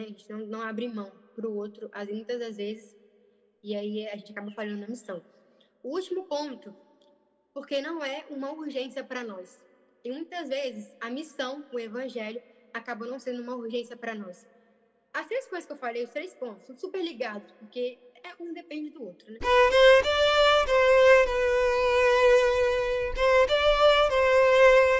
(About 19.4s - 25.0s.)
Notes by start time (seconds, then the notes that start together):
19.43 B4
19.71 C5
20.03 D5
20.67 C5
21.26 B4
23.16 C5
23.48 D5
24.09 C5